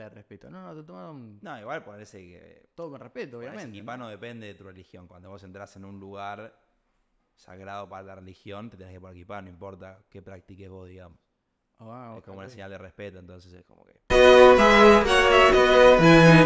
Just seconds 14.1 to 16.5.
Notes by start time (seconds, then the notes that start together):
14.10 B3 F#4 B4 D#5
14.57 G#3 G#4 E5
15.01 A#3 F#4 C#5 F#5
15.31 E5
15.52 B3 B4 D#5
15.98 E3 E4 G#5
16.25 D#4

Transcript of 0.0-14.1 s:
de respeto? No, no, te tomaron No, igual parece que todo con respeto, obviamente. equipá no depende de tu religión. Cuando vos entras en un lugar sagrado para la religión, te tenés que poner equipar, no importa qué practiques vos, digamos. Ah, es como una señal de respeto, entonces es como que.